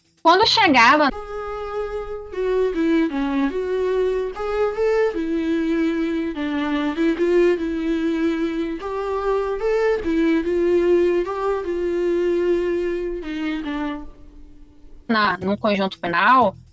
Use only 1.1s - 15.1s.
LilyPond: \new Staff \with { instrumentName = "viola" } { \time 4/4 \tempo 4 = 148 gis'2. fis'4 | e'4 cis'4 fis'2 | gis'4 a'4 e'2~ | e'4 d'4. e'8 f'4 |
e'2. g'4~ | g'4 a'4 e'4 f'4~ | f'4 g'4 f'2~ | f'2 dis'4 d'4 | }